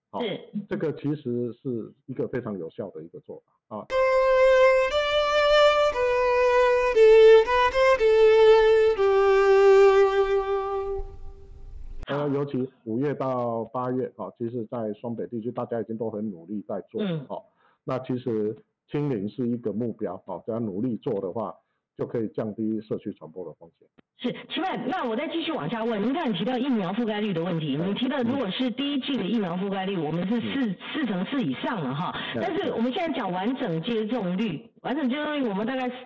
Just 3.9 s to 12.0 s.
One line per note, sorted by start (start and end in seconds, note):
3.90 4.90 C5
4.90 5.92 D5
5.93 6.94 B4
6.94 7.45 A4
7.45 7.71 B4
7.72 7.97 C5
7.98 8.96 A4
8.96 10.99 G4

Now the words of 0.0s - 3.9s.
是，这个其实是一个非常有效的一个做法啊。